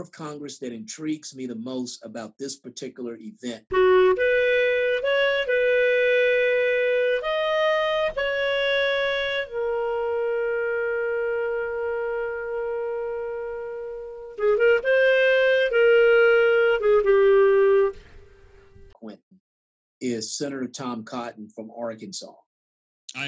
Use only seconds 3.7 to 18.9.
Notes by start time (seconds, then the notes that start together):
3.71 F#4
4.16 B4
5.03 C#5
5.47 B4
7.22 D#5
8.16 C#5
9.47 A#4
14.37 G#4
14.57 A#4
14.83 C5
15.71 A#4
16.80 G#4
17.03 G4